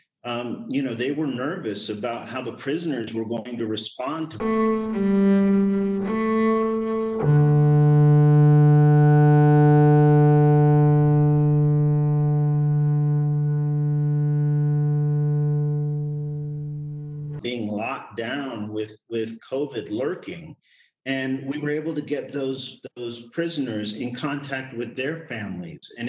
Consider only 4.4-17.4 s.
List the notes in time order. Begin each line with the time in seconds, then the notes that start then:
4.40 A3
4.93 G3
6.07 A3
7.23 D3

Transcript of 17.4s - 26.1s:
being locked down with with COVID lurking, and we were able to get those those prisoners in contact with their families, and